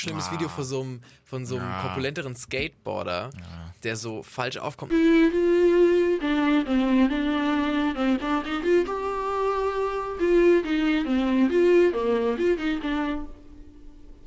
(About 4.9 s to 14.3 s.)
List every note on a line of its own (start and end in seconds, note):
4.90 5.31 E4
5.31 6.19 F4
6.21 6.65 D4
6.65 7.09 C4
7.09 7.95 D4
7.95 8.17 C4
8.21 8.43 D4
8.45 8.63 D#4
8.63 8.85 F4
8.85 10.18 G4
10.19 10.63 F4
10.64 11.05 D#4
11.05 11.49 C4
11.50 11.92 F4
11.92 12.37 A#3
12.37 12.58 F4
12.58 12.80 D#4
12.81 13.25 D4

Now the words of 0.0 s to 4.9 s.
schlimmes Ah. Video von so einem, von so einem Ja. populäreren Skateboarder, der so falsch aufkommt